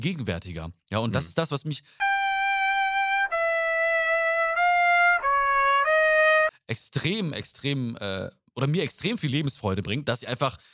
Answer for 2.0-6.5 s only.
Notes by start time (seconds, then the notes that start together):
2.00 G5
3.31 E5
4.55 F5
5.22 C#5
5.84 D#5